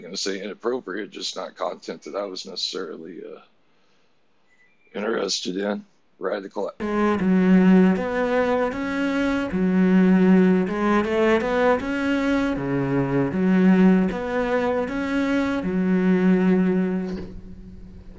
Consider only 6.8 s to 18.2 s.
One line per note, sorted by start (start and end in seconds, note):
6.80 7.18 G#3
7.20 7.96 F#3
7.96 8.72 B3
8.72 9.49 C#4
9.52 10.67 F#3
10.67 11.04 G#3
11.04 11.40 A3
11.40 11.79 B3
11.80 12.56 C#4
12.56 13.31 C#3
13.31 14.08 F#3
14.11 14.88 B3
14.88 15.63 C#4
15.63 17.16 F#3